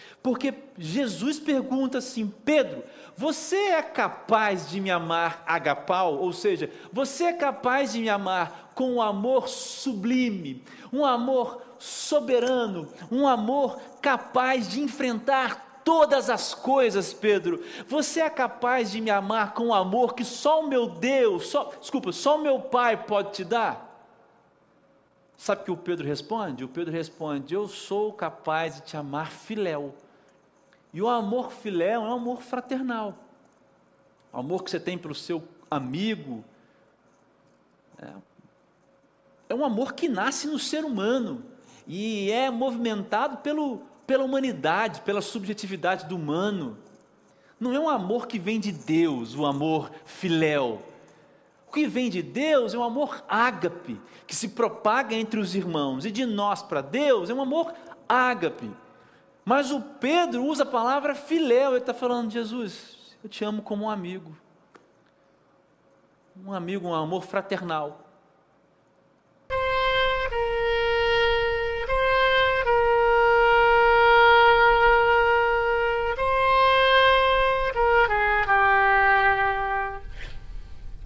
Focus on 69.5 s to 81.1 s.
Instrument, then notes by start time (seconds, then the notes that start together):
oboe
69.50 C5
70.31 A#4
71.88 C5
72.65 A#4
76.17 C5
77.74 A#4
78.08 G#4
78.46 G4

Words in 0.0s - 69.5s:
porque Jesus pergunta assim: Pedro, você é capaz de me amar agapau? Ou seja, você é capaz de me amar com um amor sublime, um amor soberano, um amor capaz de enfrentar todas as coisas, Pedro. Você é capaz de me amar com um amor que só o meu Deus, só, desculpa, só o meu Pai pode te dar? Sabe o que o Pedro responde? O Pedro responde: Eu sou capaz de te amar filéu. E o amor filéu é um amor fraternal. O amor que você tem pelo seu amigo. É, é um amor que nasce no ser humano e é movimentado pelo, pela humanidade, pela subjetividade do humano. Não é um amor que vem de Deus, o amor filéu. O que vem de Deus é um amor ágape, que se propaga entre os irmãos, e de nós para Deus é um amor ágape. Mas o Pedro usa a palavra filéu, ele está falando, Jesus, eu te amo como um amigo. Um amigo, um amor fraternal.